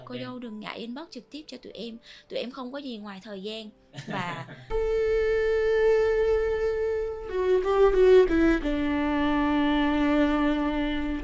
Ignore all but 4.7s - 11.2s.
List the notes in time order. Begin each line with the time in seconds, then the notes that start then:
4.70 A4
7.29 F#4
7.63 G4
7.93 F#4
8.28 E4
8.62 D4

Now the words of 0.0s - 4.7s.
Cô dâu đừng ngại inbox trực tiếp cho tụi em. Tụi em không có gì ngoài thời gian. Và